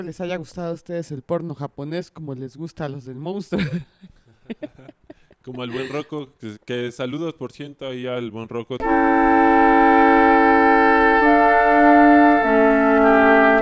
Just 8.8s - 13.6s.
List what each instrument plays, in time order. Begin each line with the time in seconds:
8.80 bassoon C#4, clarinet E4, oboe A4, flute G5
11.20 bassoon D4, clarinet D4, flute F5
12.42 bassoon A3, clarinet C#4, flute E5
13.02 oboe G4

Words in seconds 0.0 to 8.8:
les haya gustado a ustedes el porno japonés como les gusta a los del monstruo. Como el buen Rocco, que, saludos por ciento ahí al buen Rocco,